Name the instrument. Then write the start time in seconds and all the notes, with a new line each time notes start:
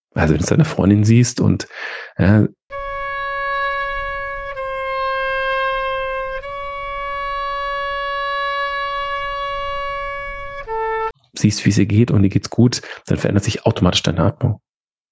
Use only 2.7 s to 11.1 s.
oboe
2.70 C#5
4.55 C5
6.41 C#5
10.66 A4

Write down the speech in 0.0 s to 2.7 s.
Also wenn du deine Freundin siehst und ja,